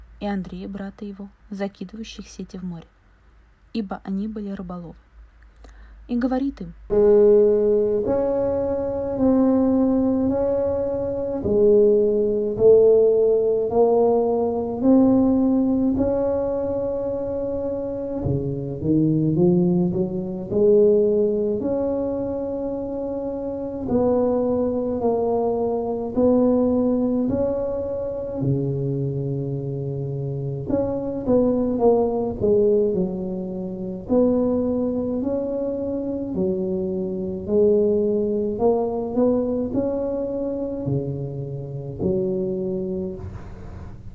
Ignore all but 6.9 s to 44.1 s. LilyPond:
\new Staff \with { instrumentName = "tuba" } { \time 4/4 \tempo 4 = 53 gis4 cis'4 c'4 cis'4 | gis4 a4 ais4 c'4 | cis'2 cis8 dis8 f8 fis8 | gis4 cis'2 b4 |
ais4 b4 cis'4 cis4~ | cis4 cis'8 b8 ais8 gis8 fis4 | b4 cis'4 fis4 gis4 | ais8 b8 cis'4 cis4 fis4 | }